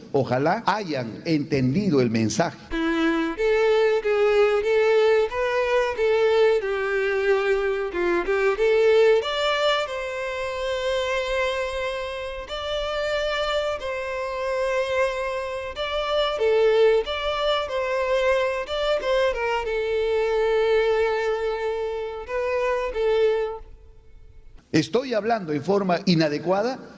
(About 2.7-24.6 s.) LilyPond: \new Staff \with { instrumentName = "violin" } { \time 4/4 \tempo 4 = 92 e'4 a'4 gis'4 a'4 | b'4 a'4 g'2 | f'8 g'8 a'4 d''4 c''4~ | c''2. d''4~ |
d''4 c''2. | d''4 a'4 d''4 c''4~ | c''8 d''8 c''8 ais'8 a'2~ | a'2 b'4 a'4 | }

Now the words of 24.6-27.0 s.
Estoy hablando en forma inadecuada,